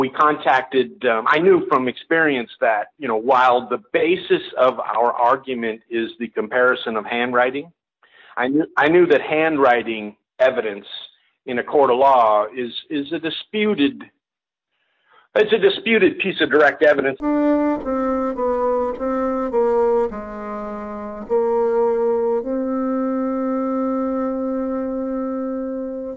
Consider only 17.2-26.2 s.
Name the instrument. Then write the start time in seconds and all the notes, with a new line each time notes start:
bassoon
17.20 D4
17.83 C4
18.35 B3
18.98 C4
19.51 A#3
20.10 G#3
21.28 A#3
22.42 C4